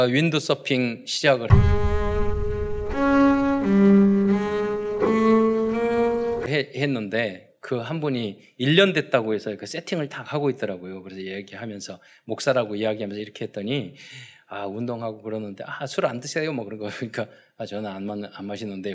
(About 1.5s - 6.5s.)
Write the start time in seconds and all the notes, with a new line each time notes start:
1.50 G#3
2.91 C#4
3.61 G3
4.31 G#3
5.05 A3
5.72 A#3